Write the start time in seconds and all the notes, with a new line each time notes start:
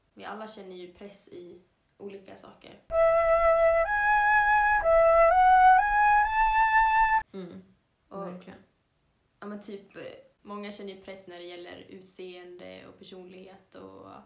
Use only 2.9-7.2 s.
2.90 E5
3.84 G#5
4.82 E5
5.30 F#5
5.78 G#5
6.23 A5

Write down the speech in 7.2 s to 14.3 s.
Mm. Och, Verkligen. Ja, men typ, eh, många känner ju press när det gäller utseende och personlighet och